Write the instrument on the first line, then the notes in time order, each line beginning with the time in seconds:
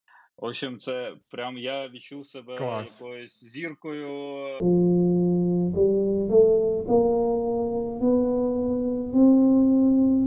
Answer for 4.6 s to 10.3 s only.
tuba
4.60 F3
5.75 G3
6.29 A3
6.87 A#3
8.00 B3
9.13 C4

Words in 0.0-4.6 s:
В общем, це прям я відчув себе Клас. якоюсь зіркою